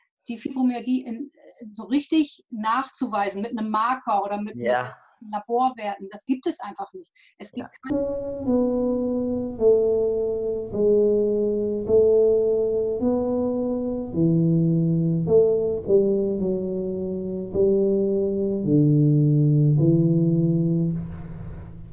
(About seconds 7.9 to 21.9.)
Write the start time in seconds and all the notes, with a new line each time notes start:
7.90 C#4
8.46 B3
9.58 A3
10.72 G#3
11.87 A3
13.00 B3
14.13 E3
15.26 A3
15.87 G3
16.39 F#3
17.53 G3
18.64 D3
19.79 E3